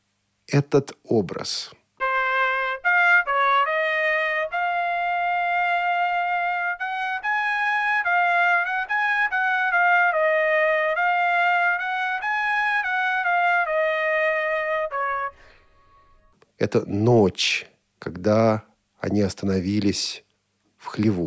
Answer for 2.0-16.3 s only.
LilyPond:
\new Staff \with { instrumentName = "trumpet" } { \time 4/4 \tempo 4 = 144 c''2 f''4 cis''4 | dis''2 f''2~ | f''2.~ f''8 fis''8~ | fis''8 gis''2 f''4. |
fis''8 gis''4 fis''4 f''4 dis''8~ | dis''4. f''2 fis''8~ | fis''8 gis''4. fis''4 f''4 | dis''2. cis''4 | }